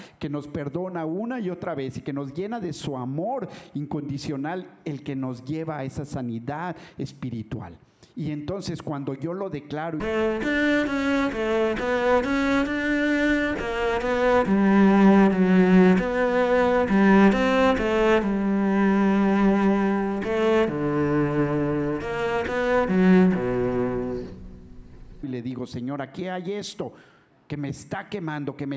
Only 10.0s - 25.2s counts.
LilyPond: \new Staff \with { instrumentName = "cello" } { \time 4/4 \tempo 4 = 135 a4 d'4 cis'4 a4 | b4 cis'4 d'2 | ais4 b4 g2 | fis4. b2 g8~ |
g8 c'4 a4 g4.~ | g2. a4 | d2. ais4 | b4 fis4 b,2 | }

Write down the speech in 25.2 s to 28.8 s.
y le digo, Señor, aquí hay esto que me está quemando, que me